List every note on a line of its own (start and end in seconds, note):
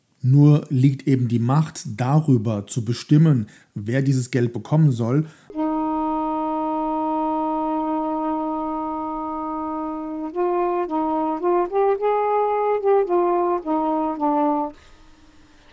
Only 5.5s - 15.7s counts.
5.50 10.31 D#4
10.31 10.86 F4
10.86 11.40 D#4
11.40 11.67 F4
11.69 11.97 G4
11.97 12.79 G#4
12.79 13.04 G4
13.04 13.59 F4
13.62 14.17 D#4
14.17 14.72 D4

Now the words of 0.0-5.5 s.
Nur liegt eben die Macht darüber zu bestimmen, wer dieses Geld bekommen soll,